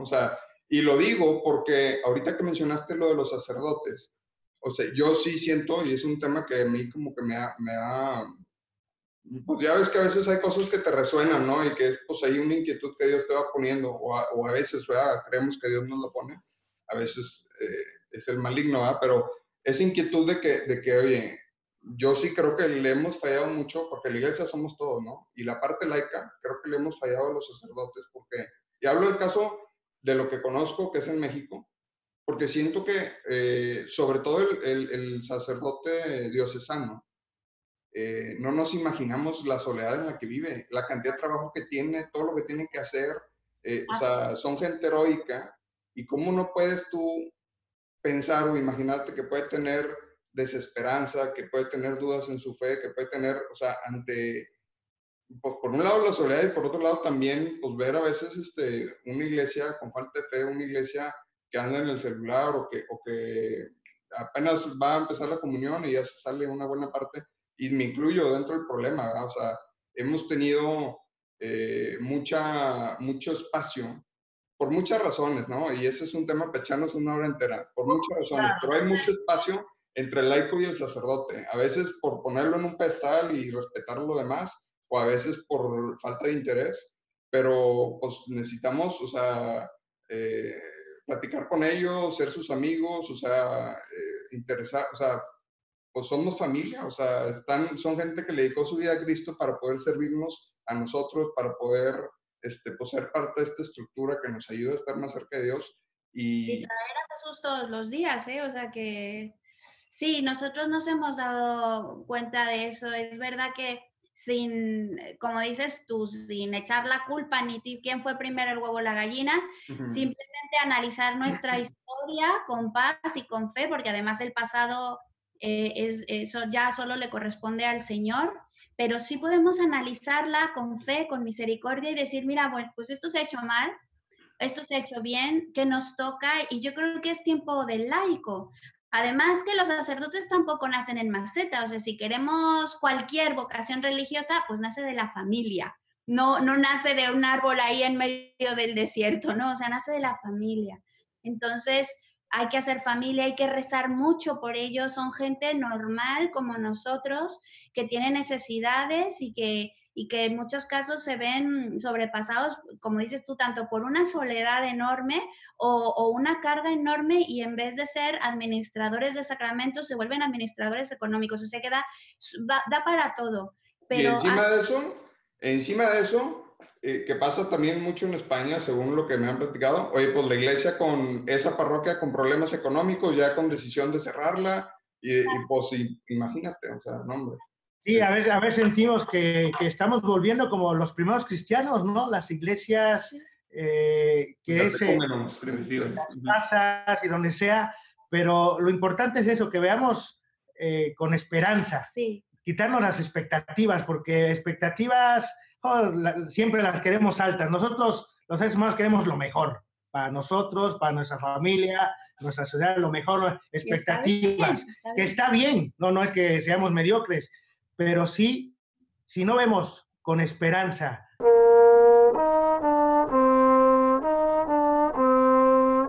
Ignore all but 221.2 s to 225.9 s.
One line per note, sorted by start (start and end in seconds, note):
221.20 222.14 A#3
222.15 222.61 D#4
222.61 223.07 D4
223.10 224.01 C4
224.01 224.46 D#4
224.46 224.93 D4
224.95 225.89 C4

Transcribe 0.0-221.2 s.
O sea, y lo digo porque ahorita que mencionaste lo de los sacerdotes, o sea, yo sí siento, y es un tema que a mí como que me ha, me ha pues ya ves que a veces hay cosas que te resuenan, ¿no? Y que es pues hay una inquietud que Dios te va poniendo, o a, o a veces, ¿verdad? Creemos que Dios nos lo pone, a veces eh, es el maligno, ¿verdad? Pero esa inquietud de que, de que, oye, yo sí creo que le hemos fallado mucho, porque la iglesia somos todos, ¿no? Y la parte laica, creo que le hemos fallado a los sacerdotes, porque, y hablo del caso de lo que conozco, que es en México, porque siento que eh, sobre todo el, sacerdote diocesano, eh, no nos imaginamos la soledad en la que vive, la cantidad de trabajo que tiene, todo lo que tiene que hacer, eh, o sea, son gente heroica, y cómo no puedes tú pensar o imaginarte que puede tener desesperanza, que puede tener dudas en su fe, que puede tener, o sea, ante pues, por un lado la soledad y por otro lado también, pues ver a veces este, una iglesia con falta de fe, una iglesia que anda en el celular o que, o que apenas va a empezar la comunión y ya se sale una buena parte, y me incluyo dentro del problema, o sea, hemos tenido eh, mucha, mucho espacio, por muchas razones, ¿no? Y ese es un tema pechanos una hora entera, por muchas razones, pero hay mucho espacio entre el laico y el sacerdote, a veces por ponerlo en un pedestal y respetar lo demás, o a veces por falta de interés, pero pues necesitamos, o sea, eh, platicar con ellos, ser sus amigos, o sea, eh, interesar, o sea, pues somos familia, o sea, están, son gente que le dedicó su vida a Cristo para poder servirnos a nosotros, para poder este, pues, ser parte de esta estructura que nos ayuda a estar más cerca de Dios. Y, y traer a Jesús todos los días, ¿eh? O sea que sí, nosotros nos hemos dado cuenta de eso. Es verdad que sin, como dices tú, sin echar la culpa ni quién fue primero el huevo o la gallina, simplemente analizar nuestra historia con paz y con fe, porque además el pasado eh, es, eso ya solo le corresponde al Señor, pero sí podemos analizarla con fe, con misericordia y decir, mira, bueno, pues esto se ha hecho mal, esto se ha hecho bien, que nos toca, y yo creo que es tiempo del laico. Además que los sacerdotes tampoco nacen en maceta, o sea, si queremos cualquier vocación religiosa, pues nace de la familia, no, no nace de un árbol ahí en medio del desierto, ¿no? O sea, nace de la familia. Entonces, hay que hacer familia, hay que rezar mucho por ellos, son gente normal como nosotros, que tiene necesidades y que, y que en muchos casos se ven sobrepasados, como dices tú, tanto por una soledad enorme o, una carga enorme y en vez de ser administradores de sacramentos se vuelven administradores económicos, o sea que da, para todo. Pero, y encima de eso, encima de eso, eh, que pasa también mucho en España, según lo que me han platicado, oye, pues la iglesia con esa parroquia con problemas económicos, ya con decisión de cerrarla, y, y pues imagínate, o sea, no hombre. Sí, a veces, a veces sentimos que, que, estamos volviendo como los primeros cristianos, ¿no? Las iglesias eh, que es las casas y donde sea, pero lo importante es eso, que veamos eh, con esperanza, sí. quitarnos las expectativas, porque expectativas oh, siempre las queremos altas. Nosotros, los seres humanos, queremos lo mejor para nosotros, para nuestra familia, nuestra sociedad, lo mejor, expectativas, que está bien, no, no es que seamos mediocres, pero sí, si no vemos con esperanza